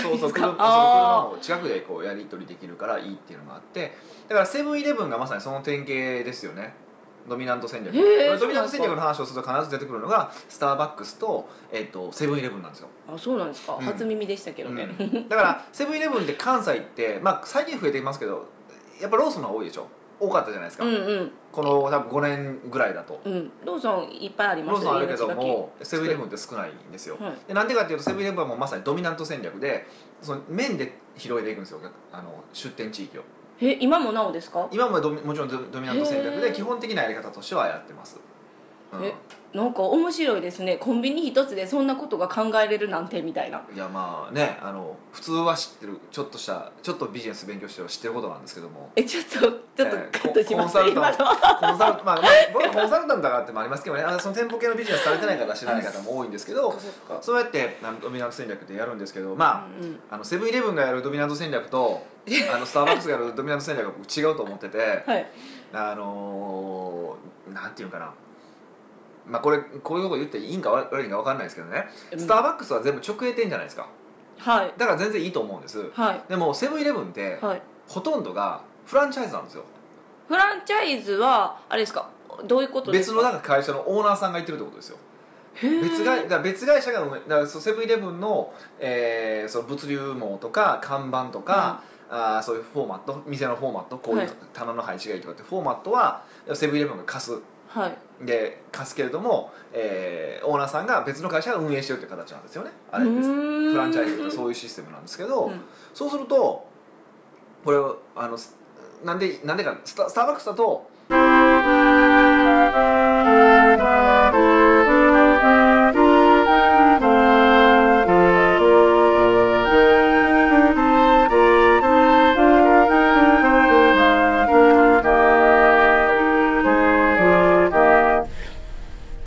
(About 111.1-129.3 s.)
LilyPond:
<<
  \new Staff \with { instrumentName = "flute" } { \time 4/4 \tempo 4 = 112 c''4 g''4. f''8 e''4 | f''4 e''8 d''8 c''4 d''4 | dis''4 ais''4 g''4 f''4~ | f''4. dis''8 d''2 |
g''2 a''4 ais''4 | a''4 f''4 g''2 | f''2 dis''2 | ais'4 c''4 d''4 dis''4 | }
  \new Staff \with { instrumentName = "oboe" } { \time 4/4 g'1 | a'4 b'4 a'4. g'8~ | g'4 ais'2 c''4~ | c''4 a'4 ais'2~ |
ais'2 c''4 d''4 | c''4. ais'4. c''4~ | c''4 ais'8 f'8 g'2~ | g'4 gis'2 g'4 | }
  \new Staff \with { instrumentName = "clarinet" } { \time 4/4 e'4 d'2 c'4~ | c'4 b4 e'4 d'4 | c'4 f'4 dis'8 d'8 c'4~ | c'4 f'2. |
dis'2. f'4 | dis'4 f'4 dis'2~ | dis'4 d'4 ais2 | dis'2 f'4 ais4 | }
  \new Staff \with { instrumentName = "bassoon" } { \time 4/4 c'4 b2 c'4 | a4 gis4 a4 b4 | c'4 d'4 dis'4 a4~ | a4 f4 ais4 ais,4 |
dis4 dis'8 d'8 c'4 ais4 | c'4 d'4 dis'8 d'8 c'8 ais8 | gis4 ais4 dis2~ | dis4 gis4 f4 dis4 | }
>>